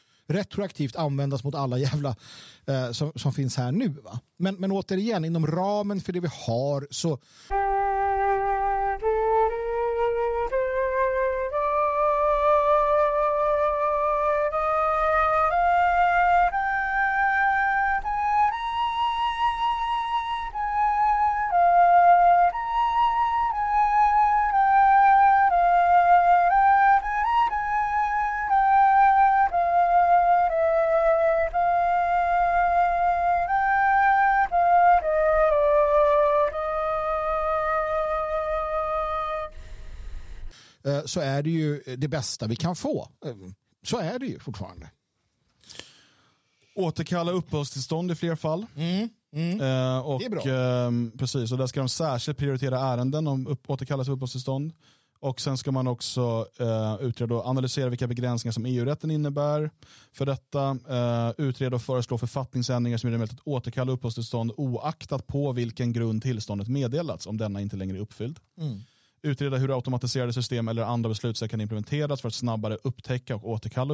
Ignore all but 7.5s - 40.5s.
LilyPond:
\new Staff \with { instrumentName = "flute" } { \time 4/4 \tempo 4 = 60 g'4. a'8 ais'4 c''4 | d''2. dis''4 | f''4 g''4. gis''8 ais''4~ | ais''4 gis''4 f''4 ais''4 |
gis''4 g''4 f''4 g''8 gis''16 ais''16 | gis''4 g''4 f''4 e''4 | f''2 g''4 f''8 dis''8 | d''4 dis''2. | }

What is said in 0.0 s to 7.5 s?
retroaktivt användas mot alla jävla eh, som, som finns här nu. Va? Men, men återigen, inom ramen för det vi har så,